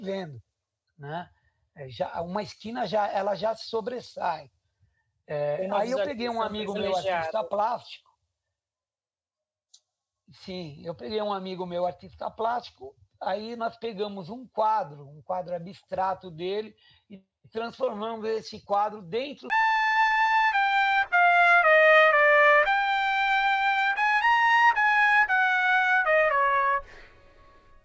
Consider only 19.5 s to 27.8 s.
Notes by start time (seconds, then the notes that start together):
19.50 A5
20.53 G5
21.12 F5
21.63 D#5
22.12 D5
22.65 G5
23.96 G#5
24.21 A#5
24.75 G#5
25.28 F#5
26.05 D#5
26.30 C#5